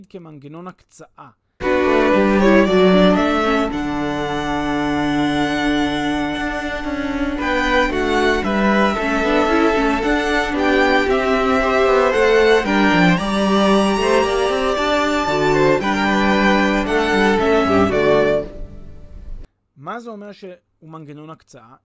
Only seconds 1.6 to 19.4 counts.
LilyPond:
<<
  \new Staff \with { instrumentName = "violin" } { \time 4/4 \tempo 4 = 114 b'4. cis''8 d''4 e''4 | fis''1~ | fis''2. g''4 | fis''4 e''2. |
fis''4 g''4 e''2 | fis''4 g''4 ais''2~ | ais''4 a''2 g''4~ | g''4 fis''4 e''4 d''4 | }
  \new Staff \with { instrumentName = "violin" } { \time 4/4 fis'4 g'4 a'2~ | a'1~ | a'2. b'4 | fis'4 b'4 a'2~ |
a'4 g'2 c''4~ | c''4 ais'8. c''16 d''4. c''8 | d''2~ d''8 c''8 b'16 ais'16 b'8~ | b'4 a'4. g'8 fis'4 | }
  \new Staff \with { instrumentName = "viola" } { \time 4/4 d'4. e'8 fis'8 d'4 cis'8 | d'1~ | d'1~ | d'2 cis'8 d'8 e'8 cis'8 |
d'2 c'4 g'4 | a'4 d'4 g'2~ | g'2 fis'4 d'4~ | d'2 cis'4 a4 | }
  \new Staff \with { instrumentName = "cello" } { \time 4/4 b8 a8 g4 fis4 a4 | d1~ | d4 d'4 cis'4 b4 | a4 g4 a8 b8 cis'8 a8 |
d'4 b4 c'4. b8 | a4 g8 f8 g4. a8 | ais8 c'8 d'4 d4 g4~ | g4 a8 g8 a8 g,8 d4 | }
>>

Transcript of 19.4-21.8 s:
מה זה אומר שהוא מנגנון הקצאה?